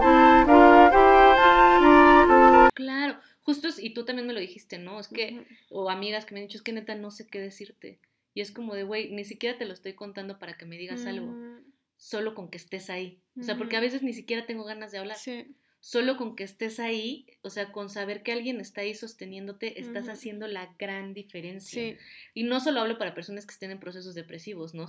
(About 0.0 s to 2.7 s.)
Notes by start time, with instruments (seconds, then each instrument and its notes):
0.00 bassoon C4, clarinet E4, oboe C5, flute A5
0.45 bassoon D4, clarinet F4, oboe A#4, flute F5
0.90 bassoon E4, clarinet G4, oboe C5, flute G5
1.36 bassoon F4, clarinet F4, flute A5
1.79 bassoon D4, oboe D5, flute A#5
2.28 bassoon C4, oboe A4, flute A5
2.52 oboe A#4